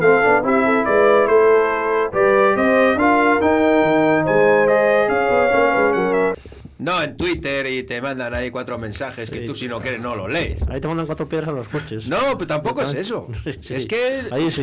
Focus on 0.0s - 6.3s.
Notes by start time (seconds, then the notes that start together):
0.00 A3 C4 A4 F5
0.22 B3 D4
0.43 C4 E4 G4 E5
0.65 A4
0.85 G#3 B4 D5
1.27 A3 A4 C5
2.12 G3 G4 B4 D5
2.54 C4 C5 D#5
2.95 D4 F4 A#4 F5
3.41 D#4 G5
3.82 D#3
4.23 G#3 C5 G#5
4.67 G#4 D#5
5.08 C#4 C#5 F5
5.29 B3
5.50 A#3 C#4
5.70 G#3 B4
5.93 F#3 A#4 F#5
6.12 E5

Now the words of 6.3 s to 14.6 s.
no en Twitter y te mandan ahí cuatro mensajes que tú si no quieres no los lees. Ahí te mandan cuatro piedras a los coches. No, pero tampoco es eso. Sí. Es que Ahí sí.